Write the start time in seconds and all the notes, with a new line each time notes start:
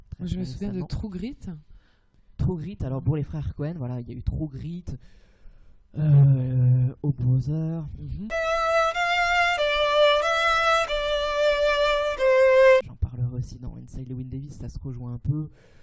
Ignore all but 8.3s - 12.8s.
8.30 E5
8.94 F5
9.58 D5
10.22 E5
10.87 D5
12.18 C5